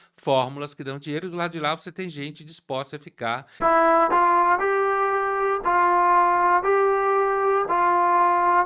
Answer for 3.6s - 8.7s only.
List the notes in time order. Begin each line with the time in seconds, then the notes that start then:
3.60 E4
4.10 F4
4.59 G4
5.64 F4
6.63 G4
7.68 F4